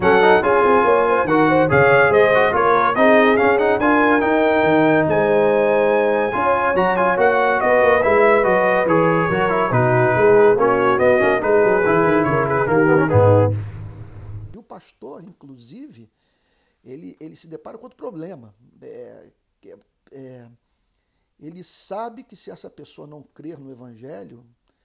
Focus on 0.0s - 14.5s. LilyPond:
<<
  \new Staff \with { instrumentName = "trumpet" } { \time 4/4 \tempo 4 = 142 fis''4 gis''2 fis''4 | f''4 dis''4 cis''4 dis''4 | f''8 fis''8 gis''4 g''2 | gis''1 |
ais''8 gis''8 fis''4 dis''4 e''4 | dis''4 cis''2 b'4~ | b'4 cis''4 dis''4 b'4~ | b'4 cis''8 b'8 ais'4 gis'4 | }
  \new Staff \with { instrumentName = "horn" } { \time 4/4 a'4 gis'4 cis''8 c''8 ais'8 c''8 | cis''4 c''4 ais'4 gis'4~ | gis'4 ais'2. | c''2. cis''4~ |
cis''2 b'2~ | b'2 ais'4 fis'4 | gis'4 fis'2 gis'4~ | gis'4 ais'8 gis'8 g'4 dis'4 | }
  \new Staff \with { instrumentName = "trombone" } { \time 4/4 cis'8 dis'8 f'2 fis'4 | gis'4. fis'8 f'4 dis'4 | cis'8 dis'8 f'4 dis'2~ | dis'2. f'4 |
fis'8 f'8 fis'2 e'4 | fis'4 gis'4 fis'8 e'8 dis'4~ | dis'4 cis'4 b8 cis'8 dis'4 | e'2 ais8 b16 cis'16 b4 | }
  \new Staff \with { instrumentName = "tuba" } { \time 4/4 fis4 cis'8 c'8 ais4 dis4 | cis4 gis4 ais4 c'4 | cis'4 d'4 dis'4 dis4 | gis2. cis'4 |
fis4 ais4 b8 ais8 gis4 | fis4 e4 fis4 b,4 | gis4 ais4 b8 ais8 gis8 fis8 | e8 dis8 cis4 dis4 gis,4 | }
>>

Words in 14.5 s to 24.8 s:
E o pastor, inclusive, ele, ele se depara com outro problema. É, é, ele sabe que se essa pessoa não crer no Evangelho,